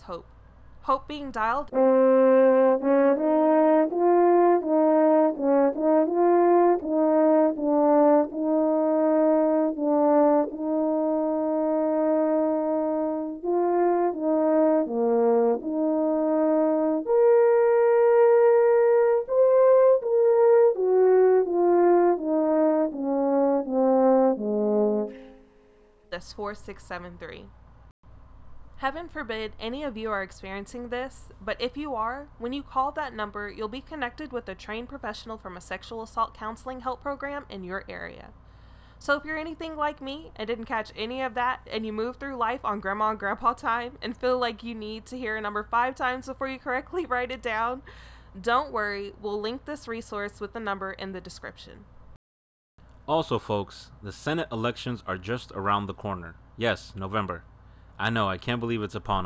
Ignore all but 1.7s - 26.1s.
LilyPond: \new Staff \with { instrumentName = "horn" } { \time 4/4 \tempo 4 = 82 c'4. cis'8 dis'4 f'4 | dis'4 cis'8 dis'8 f'4 dis'4 | d'4 dis'2 d'4 | dis'1 |
f'4 dis'4 ais4 dis'4~ | dis'4 ais'2. | c''4 ais'4 fis'4 f'4 | dis'4 cis'4 c'4 gis4 | }